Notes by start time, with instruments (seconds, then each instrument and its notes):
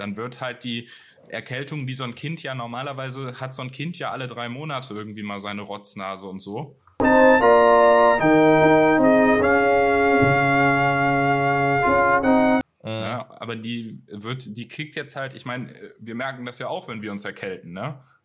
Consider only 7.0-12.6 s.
7.00 tuba C4, trombone D#4, horn C5, trumpet A5
7.40 tuba A#3, trombone F4, horn D5, trumpet A#5
8.18 tuba D#3, trombone D#4, horn A#4, trumpet G5
8.61 tuba D#4
8.97 tuba C4, horn G#4, trumpet D#5
9.39 tuba C#4, trombone C#4, trumpet F5
10.21 tuba C#3
11.82 tuba C#4, trombone F4
12.22 tuba C4, trombone D#4, trumpet F#5